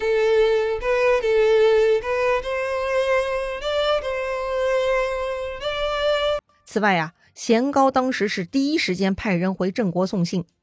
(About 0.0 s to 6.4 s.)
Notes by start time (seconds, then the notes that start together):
0.00 A4
0.81 B4
1.21 A4
2.01 B4
2.42 C5
3.61 D5
4.01 C5
5.60 D5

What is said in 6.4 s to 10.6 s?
此外啊。贤高当时是第一时间派人回郑国送信，